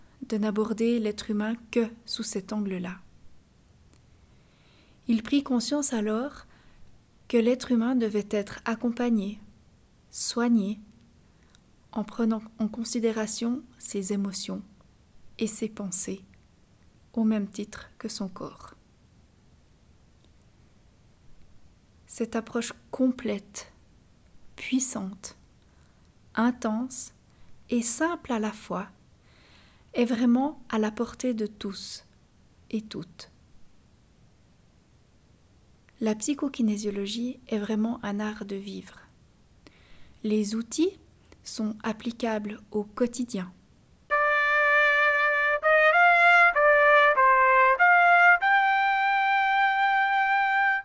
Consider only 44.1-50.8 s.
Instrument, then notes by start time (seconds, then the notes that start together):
trumpet
44.10 D5
45.62 D#5
45.92 F5
46.54 D5
47.16 C5
47.78 F5
48.40 G5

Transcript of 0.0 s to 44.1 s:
de n'aborder l'être humain que sous cet angle-là. Il prit conscience alors que l'être humain devait être accompagné, soigné, en prenant en considération ses émotions et ses pensées, au même titre que son corps. Cette approche complète, puissante, intense et simple à la fois est vraiment à la portée de tous et toutes. La psychokinésiologie est vraiment un art de vivre. Les outils sont applicables au quotidien